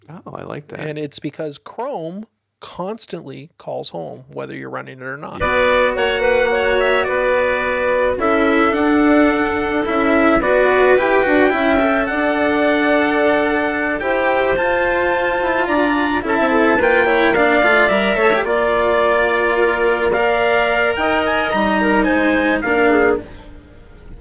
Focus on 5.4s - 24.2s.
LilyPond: <<
  \new Staff \with { instrumentName = "trumpet" } { \time 4/4 \tempo 4 = 108 d''4 fis''4. e''8 d''4~ | d''4 e''4 fis''2 | e''4 d''4 g''2 | fis''2.~ fis''8 g''8~ |
g''8 a''2 ais''4 a''8~ | a''8 g''4 f''4 e''4 d''8~ | d''2~ d''8 f''4. | g''8 gis''8 ais''4 gis''4 f''4 | }
  \new Staff \with { instrumentName = "clarinet" } { \time 4/4 b'4 cis''8 b'8 cis''4 b'4~ | b'4 a'2.~ | a'4 b'2 e''4 | d''2.~ d''8 c''8~ |
c''2~ c''8 d''4 a'16 e''16 | a'8 b'8 cis''8 d''4. cis''8 d''8~ | d''4. ais'4 d''4. | dis''4. ais'8 c''4 ais'8 gis'8 | }
  \new Staff \with { instrumentName = "cello" } { \time 4/4 fis'1~ | fis'4 e'4 d'2 | e'4 fis'4 g'8 fis'8 e'8 a'8~ | a'2.~ a'8 g'8~ |
g'8 f'2. e'8~ | e'8 f'8 e'8 d'8 f'8 ais'8 a'16 g'16 f'8~ | f'2~ f'8 ais'4.~ | ais'4 dis'2 d'4 | }
  \new Staff \with { instrumentName = "bassoon" } { \time 4/4 b4 ais2 b4~ | b4 cis'4 d'2 | cis'4 b4 e'8 d'8 cis'4 | d'2.~ d'8 e'8~ |
e'8 f'4. e'8 d'4 cis'16 c'16~ | c'8 ais4. a8 g8 a8 ais8~ | ais1 | dis'4 g4 gis4 ais4 | }
>>